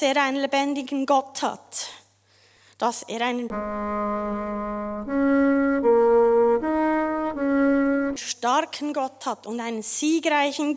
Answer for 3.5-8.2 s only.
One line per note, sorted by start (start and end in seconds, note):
3.50 5.05 G#3
5.05 5.82 C#4
5.82 6.60 A#3
6.60 7.35 D#4
7.35 8.13 C#4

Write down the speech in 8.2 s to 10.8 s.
starken Gott hat und einen siegreichen